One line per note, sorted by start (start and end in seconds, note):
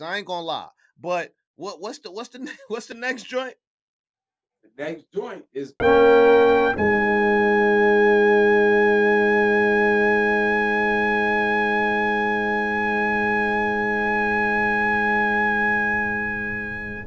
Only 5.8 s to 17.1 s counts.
5.80 6.74 A#3
5.80 6.74 C#4
5.80 6.75 A#4
5.80 6.75 G5
6.74 17.06 G#3
6.74 17.05 D#4
6.74 17.06 C5
6.74 17.06 G#5